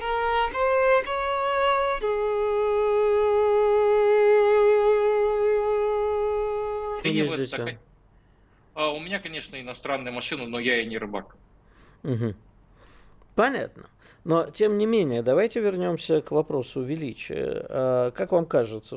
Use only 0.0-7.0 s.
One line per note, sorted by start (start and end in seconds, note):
0.00 0.50 A#4
0.53 1.03 C5
1.05 2.00 C#5
2.00 7.00 G#4